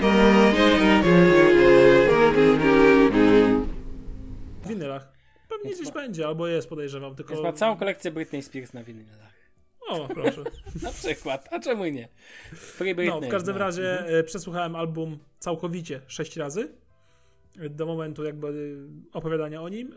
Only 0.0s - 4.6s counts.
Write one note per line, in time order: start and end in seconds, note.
0.00 0.51 G3
0.00 0.52 A#3
0.00 0.53 A#4
0.00 1.01 D#5
0.51 0.77 G#3
0.51 1.03 D#4
0.51 0.78 C5
0.77 1.03 G3
0.77 1.04 A#4
1.01 1.29 F3
1.01 2.06 F4
1.01 2.59 G#4
1.01 1.53 C#5
1.29 1.54 D#3
1.54 2.06 C#3
1.54 2.08 C5
2.06 3.08 D#3
2.06 2.32 A#3
2.06 2.34 A#4
2.33 2.59 C4
2.33 2.59 G#4
2.59 3.11 C#4
2.59 3.11 G4
2.59 3.10 A#4
3.08 3.59 G#2
3.08 3.63 C4
3.08 3.63 D#4
3.08 3.64 G#4